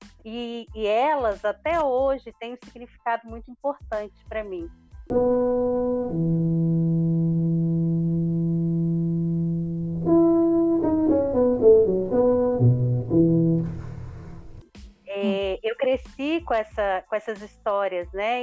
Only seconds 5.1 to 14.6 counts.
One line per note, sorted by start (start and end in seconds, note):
5.10 6.09 B3
6.09 10.06 E3
10.06 10.81 E4
10.83 11.08 D#4
11.09 11.33 C#4
11.33 11.58 B3
11.61 11.85 A3
11.85 12.10 F#3
12.11 12.59 B3
12.59 13.09 B2
13.10 13.60 E3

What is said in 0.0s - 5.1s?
E, e elas, até hoje, têm um significado muito importante para mim.